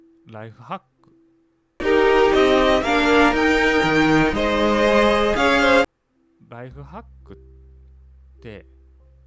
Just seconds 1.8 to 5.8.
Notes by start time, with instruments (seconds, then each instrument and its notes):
1.80 cello D#4, viola D#4, violin G4 A#4
2.33 cello C4, violin D#5
2.82 cello A#3, viola D4, violin A#4 F5
3.32 cello D#4, viola D#4, violin G5
3.83 cello D#3
4.32 cello G#3, violin C5 D#5
4.86 viola G#4
5.36 cello C#4, violin C#5 F5
5.60 violin C5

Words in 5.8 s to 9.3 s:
ライフハックって、